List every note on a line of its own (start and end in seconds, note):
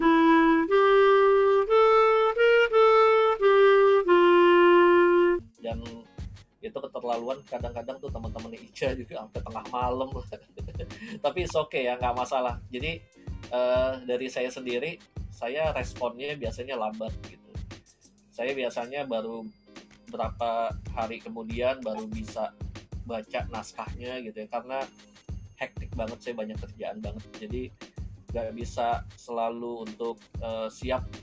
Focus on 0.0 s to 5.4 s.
0.00 0.67 E4
0.68 1.67 G4
1.67 2.34 A4
2.35 2.69 A#4
2.70 3.37 A4
3.39 4.04 G4
4.04 5.39 F4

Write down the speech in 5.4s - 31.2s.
Dan itu keterlaluan kadang-kadang tuh teman-teman Ica juga sampai tengah malam tapi oke okay ya nggak masalah. Jadi uh, dari saya sendiri saya responnya biasanya lambat gitu. Saya biasanya baru berapa hari kemudian baru bisa baca naskahnya gitu ya karena hektik banget saya banyak kerjaan banget. Jadi nggak bisa selalu untuk uh, siap.